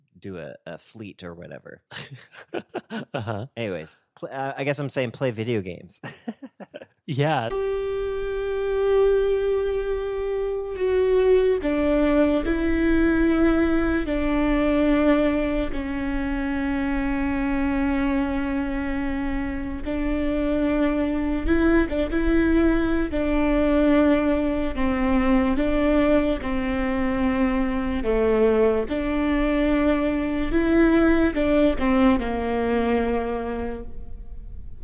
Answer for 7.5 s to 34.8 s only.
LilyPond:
\new Staff \with { instrumentName = "viola" } { \time 4/4 \tempo 4 = 73 g'1 | fis'4 d'4 e'2 | d'2 cis'2~ | cis'2. d'4~ |
d'4 e'8 d'16 e'4~ e'16 d'4~ | d'4 c'4 d'4 c'4~ | c'4 a4 d'2 | e'4 d'8 c'8 ais2 | }